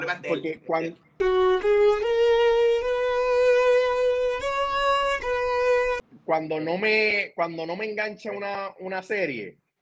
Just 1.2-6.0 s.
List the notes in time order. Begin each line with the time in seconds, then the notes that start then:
1.20 F#4
1.62 G#4
2.02 A#4
2.81 B4
4.40 C#5
5.22 B4